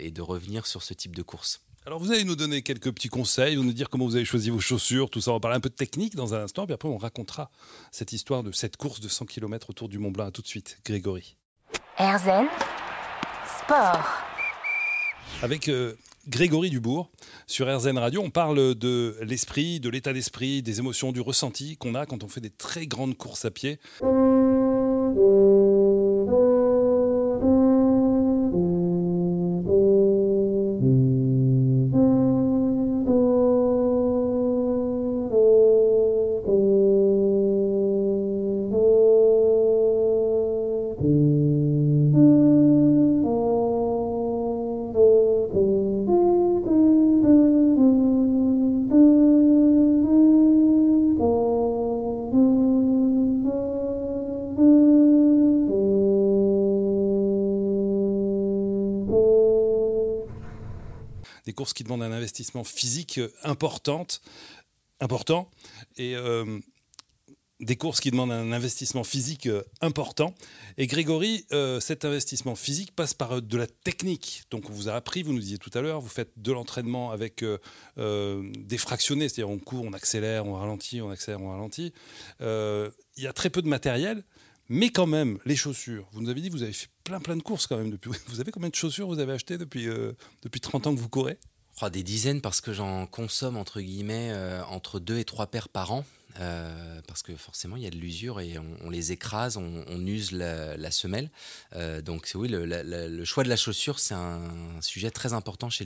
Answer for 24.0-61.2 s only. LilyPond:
\new Staff \with { instrumentName = "tuba" } { \time 4/4 \tempo 4 = 53 c'4 g4 b4 c'4 | f4 g4 c4 c'4 | b2 a4 g4~ | g4 a2 d4 |
d'4 ais4. a8 g8 f'8 | dis'8 d'8 c'4 d'4 dis'4 | ais4 c'4 cis'4 d'4 | g2. a4 | }